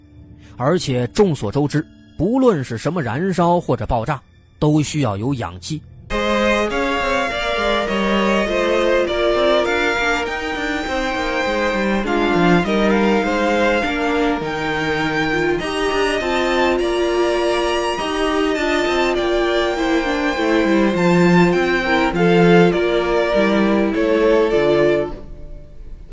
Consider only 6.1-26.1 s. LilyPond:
<<
  \new Staff \with { instrumentName = "violin" } { \time 4/4 \tempo 4 = 101 dis''4 f''2 dis''4~ | dis''4 d''4 f''4 g''4~ | g''2 f''4 dis''8 f''8~ | f''2 g''2 |
ais''4 a''4 ais''2~ | ais''4 a''4 g''2~ | g''4 a''4 g''4 f''4 | d''2 cis''4 d''4 | }
  \new Staff \with { instrumentName = "violin" } { \time 4/4 c''4 cis''4 d''4 cis''4 | c''4 ais'2. | c''2 f'4 ais'4 | c''4 ais'2. |
dis''2 d''2 | dis''2 d''4 c''4~ | c''2~ c''8 ais'8 a'4 | ais'2 a'2 | }
  \new Staff \with { instrumentName = "viola" } { \time 4/4 gis'2 ais'2 | f'2~ f'8 d'8 dis'4~ | dis'2 d'4 dis'4~ | dis'4 d'4 dis'4. f'8 |
g'4 f'2. | g'4 f'2 e'8 d'8 | e'4 f'4. e'8 f'4~ | f'4 e'2 f'4 | }
  \new Staff \with { instrumentName = "cello" } { \time 4/4 gis4 cis'8 c'8 ais8 gis8 g4 | a4 ais8 c'8 d'8 ais8 dis'8 d'8 | c'8 ais8 gis8 g8 gis8 f8 g4 | gis4 ais4 dis2 |
dis'8 d'8 c'4 ais2 | dis'4 d'8 c'8 ais2 | a8 g8 f4 c'4 f4 | ais4 g4 a4 d4 | }
>>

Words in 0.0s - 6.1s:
而且众所周知，不论是什么燃烧或者爆炸，都需要有氧气，